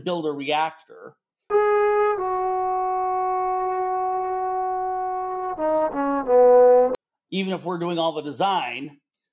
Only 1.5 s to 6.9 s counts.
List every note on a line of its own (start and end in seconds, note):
1.50 2.17 G#4
2.17 5.57 F#4
5.57 5.91 D#4
5.92 6.24 C#4
6.24 6.93 B3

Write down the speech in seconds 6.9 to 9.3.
even if we're doing all the design,